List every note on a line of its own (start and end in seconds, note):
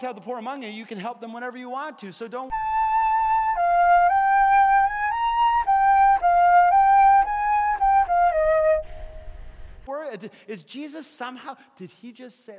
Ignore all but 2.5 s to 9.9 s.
2.50 3.56 A5
3.56 4.08 F5
4.08 4.86 G5
4.86 5.10 G#5
5.10 5.64 A#5
5.66 6.19 G5
6.21 6.71 F5
6.71 7.24 G5
7.24 7.77 G#5
7.79 8.06 G5
8.07 8.31 F5
8.31 8.84 D#5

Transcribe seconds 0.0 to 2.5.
have the poor among you. You can help them whenever you want to. So don't